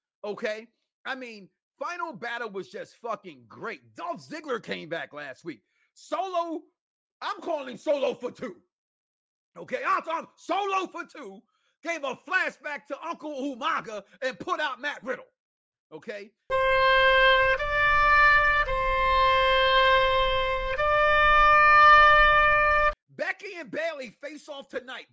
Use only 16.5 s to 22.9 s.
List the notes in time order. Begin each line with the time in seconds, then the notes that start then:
16.50 C5
17.58 D5
18.66 C5
20.77 D5